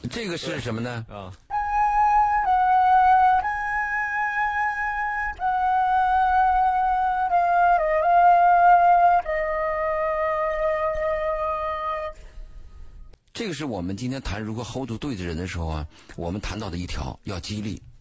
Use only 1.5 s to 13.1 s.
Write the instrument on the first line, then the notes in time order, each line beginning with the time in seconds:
flute
1.50 G#5
2.44 F#5
3.41 G#5
5.38 F#5
7.29 F5
7.78 D#5
8.01 F5
9.24 D#5